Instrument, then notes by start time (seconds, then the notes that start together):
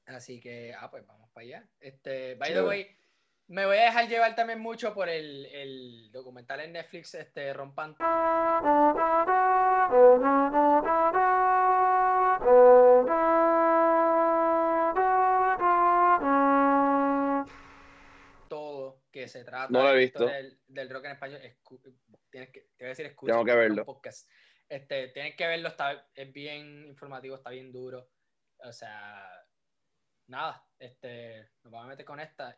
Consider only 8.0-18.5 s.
trombone
8.00 E4
8.63 D4
8.96 E4
9.27 F#4
9.89 B3
10.20 C#4
10.51 D4
10.84 E4
11.13 F#4
12.43 B3
13.06 E4
14.95 F#4
15.58 F4
16.20 C#4